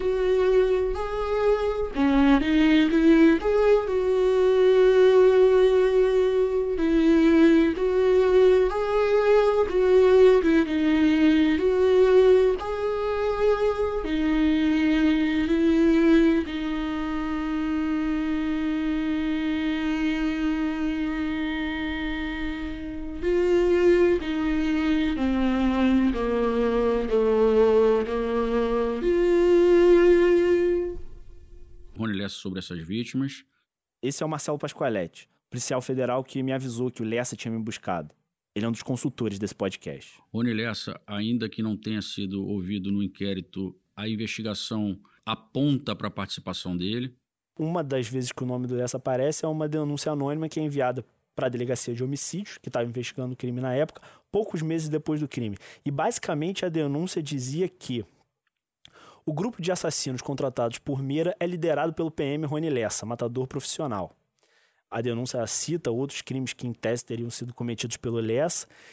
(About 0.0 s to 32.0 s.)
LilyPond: \new Staff \with { instrumentName = "viola" } { \time 4/4 \tempo 4 = 62 fis'4 gis'4 cis'8 dis'8 e'8 gis'8 | fis'2. e'4 | fis'4 gis'4 fis'8. e'16 dis'4 | fis'4 gis'4. dis'4. |
e'4 dis'2.~ | dis'1 | f'4 dis'4 c'4 ais4 | a4 ais4 f'2 | }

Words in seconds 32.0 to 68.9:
Rony Lessa sobre essas vítimas. Esse é o Marcelo Pascoaletti, policial federal que me avisou que o Lessa tinha me buscado. Ele é um dos consultores desse podcast. Rony Lessa, ainda que não tenha sido ouvido no inquérito, a investigação aponta para a participação dele. Uma das vezes que o nome do Lessa aparece é uma denúncia anônima que é enviada para a delegacia de homicídios, que estava investigando o crime na época, poucos meses depois do crime. E basicamente a denúncia dizia que o grupo de assassinos contratados por Meira é liderado pelo PM Rony Lessa, matador profissional. A denúncia cita outros crimes que, em tese, teriam sido cometidos pelo Lessa